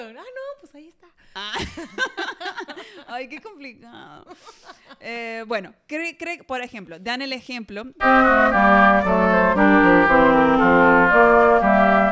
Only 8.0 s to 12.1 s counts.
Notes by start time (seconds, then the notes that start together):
8.00 C4 G4 D#5
8.23 A3 F#4
8.50 G3 A#3 G4 D5
9.04 F#3 A3 A4
9.31 C5
9.54 G3 D4 G4 A#4
9.82 F3
10.06 E3 C4 C5
10.32 A#4
10.56 F3 F4 A4
11.09 A#3 D5
11.60 G3 G4 E5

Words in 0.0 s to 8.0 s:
Ah, no, pues ahí está. Ay, qué complicado. Eh, bueno, cree, cree- por ejemplo, dan el ejemplo,